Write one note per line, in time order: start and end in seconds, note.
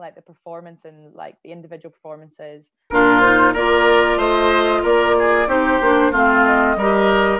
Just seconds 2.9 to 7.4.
2.90 3.54 A#2
2.90 3.22 D4
2.90 3.53 F4
2.90 3.20 A#4
3.20 3.54 D#4
3.20 3.52 C5
3.53 4.16 A#3
3.53 5.48 F4
3.53 4.17 A#4
3.53 4.19 D5
4.16 4.80 A3
4.16 4.82 C5
4.16 4.83 D#5
4.82 5.47 A#3
4.82 5.15 A#4
4.82 5.49 D5
5.18 5.48 G#4
5.47 5.79 C4
5.47 5.80 D#4
5.47 6.11 G4
5.47 6.13 C5
5.81 6.11 A#3
5.81 6.12 D4
6.11 6.75 A3
6.11 6.77 C4
6.11 6.76 F4
6.11 6.45 F5
6.45 7.40 D#5
6.75 7.40 G3
6.75 7.40 G4
6.75 7.40 A#4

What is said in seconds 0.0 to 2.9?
Like the performance and like the individual performances